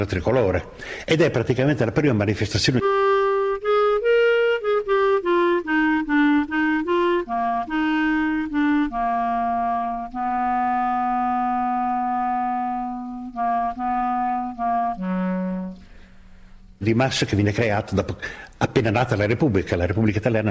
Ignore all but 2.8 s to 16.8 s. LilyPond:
\new Staff \with { instrumentName = "clarinet" } { \time 4/4 \tempo 4 = 148 g'2 gis'4 ais'4~ | ais'8 gis'8 g'4 f'4 dis'4 | d'4 dis'4 f'4 ais4 | dis'2 d'4 ais4~ |
ais2 b2~ | b1~ | b2 ais4 b4~ | b4 ais4 fis2 | }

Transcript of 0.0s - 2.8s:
tricolore ed è praticamente la prima manifestazione